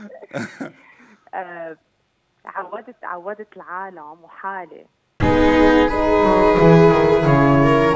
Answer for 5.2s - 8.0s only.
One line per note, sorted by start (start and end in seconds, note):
5.20 6.23 G#3
5.20 5.90 B3
5.20 5.88 D#4
5.20 5.89 G#4
5.88 6.57 D#4
5.88 7.60 G#4
5.88 7.26 B4
6.23 6.57 F#3
6.57 6.91 E3
6.57 7.95 E4
6.91 7.25 D#3
7.25 7.94 C#3
7.25 7.95 C#5
7.62 7.96 A#4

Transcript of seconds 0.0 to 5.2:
عودت عودت العالم وحالي